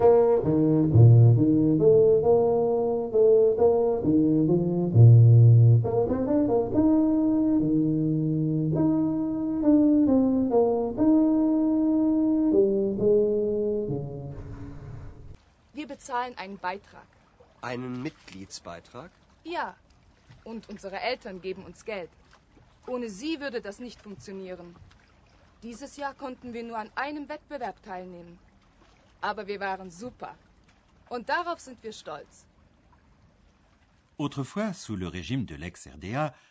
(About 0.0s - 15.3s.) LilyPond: \new Staff \with { instrumentName = "tuba" } { \time 4/4 \tempo 4 = 134 ais4 dis4 ais,4 dis4 | a4 ais2 a4 | ais4 dis4 f4 ais,4~ | ais,4 ais8 c'8 d'8 ais8 dis'4~ |
dis'4 dis2~ dis8 dis'8~ | dis'4. d'4 c'4 ais8~ | ais8 dis'2.~ dis'8 | g4 gis2 cis4 | }